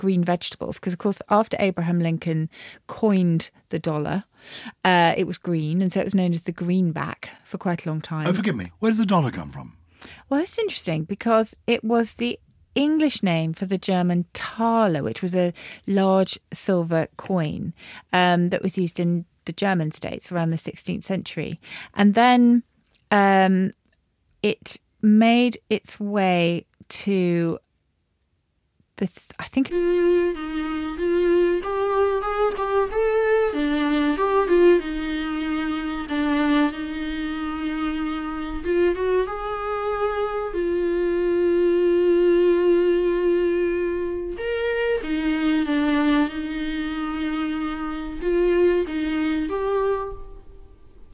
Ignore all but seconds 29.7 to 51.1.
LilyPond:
\new Staff \with { instrumentName = "viola" } { \time 4/4 \tempo 4 = 94 f'4 dis'4 f'4 g'4 | gis'8 g'8 a'4 d'4 g'8 f'8 | dis'2 d'4 dis'4~ | dis'2 f'8 fis'8 gis'4~ |
gis'4 f'2.~ | f'2. ais'4 | dis'4 d'4 dis'2~ | dis'4 f'4 dis'4 g'4 | }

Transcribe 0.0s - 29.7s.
green vegetables because, of course, after Abraham Lincoln coined the dollar, uh, it was green, and so it was known as the greenback for quite a long time. Oh, forgive me. Where does the dollar come from? Well, it's interesting because it was the English name for the German Thaler, which was a large silver coin um, that was used in the German states around the 16th century. And then um, it made its way to this, I think